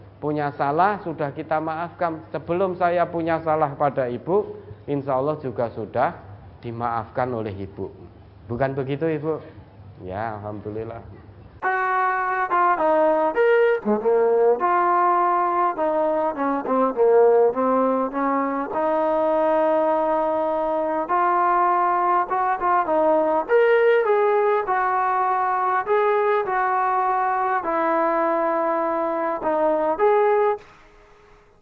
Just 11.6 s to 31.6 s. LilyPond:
\new Staff \with { instrumentName = "trombone" } { \time 4/4 \tempo 4 = 101 fis'4. f'8 dis'4 ais'8. gis16 | ais4 f'2 dis'4 | cis'8 c'8 ais4 c'4 cis'4 | dis'1 |
f'2 fis'8 f'8 dis'4 | ais'4 gis'4 fis'2 | gis'4 fis'2 e'4~ | e'2 dis'4 gis'4 | }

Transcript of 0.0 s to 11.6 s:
punya salah sudah kita maafkan. Sebelum saya punya salah pada ibu, insya Allah juga sudah dimaafkan oleh ibu. Bukan begitu ibu? Ya, alhamdulillah.